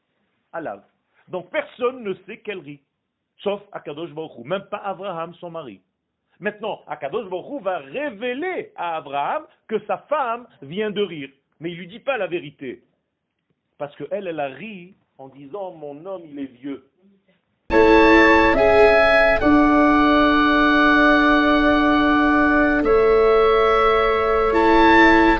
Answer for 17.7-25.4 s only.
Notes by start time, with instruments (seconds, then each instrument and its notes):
17.70 tuba A3, viola E4, flute C#5, oboe A5
18.53 tuba C#4, viola G#4, flute E5, oboe G#5
18.99 viola A4
19.40 tuba D4, flute D5, oboe F#5
22.82 tuba A3, flute C#5, oboe E5
24.53 viola E4, oboe A5